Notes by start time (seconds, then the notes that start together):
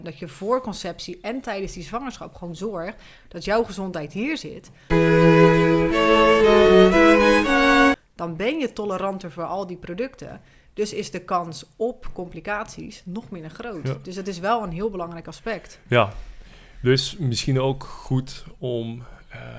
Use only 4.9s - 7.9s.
4.90 E3 E4 G#4 B4
5.89 A3 A4 C#5
6.40 G#3 F#4 D#5
6.68 F#3
6.90 G#3 E4 B4 E5
7.19 D#4 G#5
7.43 A#3 C#4 C#5 F#5